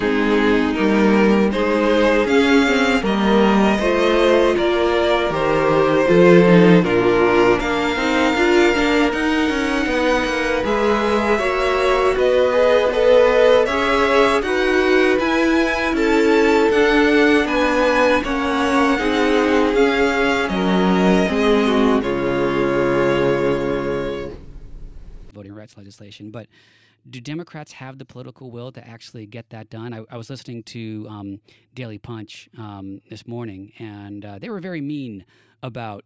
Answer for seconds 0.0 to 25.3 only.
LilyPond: <<
  \new Staff \with { instrumentName = "violin" } { \time 4/4 \tempo 4 = 79 gis'4 ais'4 c''4 f''4 | dis''2 d''4 c''4~ | c''4 ais'4 f''2 | fis''2 e''2 |
dis''4 b'4 e''4 fis''4 | gis''4 a''4 fis''4 gis''4 | fis''2 f''4 dis''4~ | dis''4 cis''2. | }
  \new Staff \with { instrumentName = "violin" } { \time 4/4 dis'2 gis'2 | ais'4 c''4 ais'2 | a'4 f'4 ais'2~ | ais'4 b'2 cis''4 |
b'4 dis''4 cis''4 b'4~ | b'4 a'2 b'4 | cis''4 gis'2 ais'4 | gis'8 fis'8 f'2. | }
  \new Staff \with { instrumentName = "viola" } { \time 4/4 c'4 ais4 dis'4 cis'8 c'8 | ais4 f'2 g'4 | f'8 dis'8 d'4. dis'8 f'8 d'8 | dis'2 gis'4 fis'4~ |
fis'8 gis'8 a'4 gis'4 fis'4 | e'2 d'2 | cis'4 dis'4 cis'2 | c'4 gis2. | }
  \new Staff \with { instrumentName = "cello" } { \time 4/4 gis4 g4 gis4 cis'4 | g4 a4 ais4 dis4 | f4 ais,4 ais8 c'8 d'8 ais8 | dis'8 cis'8 b8 ais8 gis4 ais4 |
b2 cis'4 dis'4 | e'4 cis'4 d'4 b4 | ais4 c'4 cis'4 fis4 | gis4 cis2. | }
>>